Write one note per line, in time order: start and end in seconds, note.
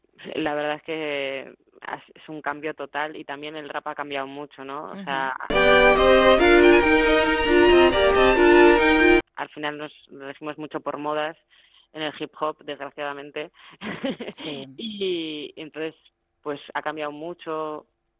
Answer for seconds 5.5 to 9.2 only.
5.50 5.96 B3
5.50 6.38 G4
5.50 5.93 D5
5.50 5.96 G5
5.96 6.38 C4
5.96 6.38 C5
5.96 6.39 D#5
6.38 6.81 D4
6.38 6.82 F4
6.38 7.68 A#4
6.38 6.61 F5
6.62 6.71 G5
6.71 6.80 G#5
6.80 7.47 D#4
6.80 7.48 D#4
6.80 7.02 G5
7.05 7.25 D#5
7.25 8.12 A#5
7.47 7.69 D4
7.47 7.91 F4
7.68 7.93 C4
7.68 7.90 D#5
7.91 8.14 A#3
7.91 8.35 G4
7.91 8.13 D5
8.14 8.36 C4
8.14 8.35 D#5
8.14 8.79 A5
8.35 8.79 D4
8.35 8.76 F4
8.35 9.21 A#4
8.76 8.98 D#4
8.76 9.21 D#4
8.76 9.21 G5
9.00 9.21 F4